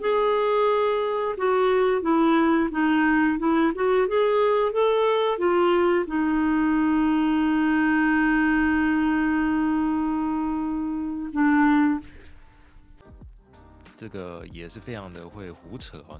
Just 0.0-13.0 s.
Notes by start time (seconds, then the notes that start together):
0.00 G#4
1.37 F#4
2.01 E4
2.71 D#4
3.38 E4
3.74 F#4
4.08 G#4
4.72 A4
5.37 F4
6.07 D#4
11.32 D4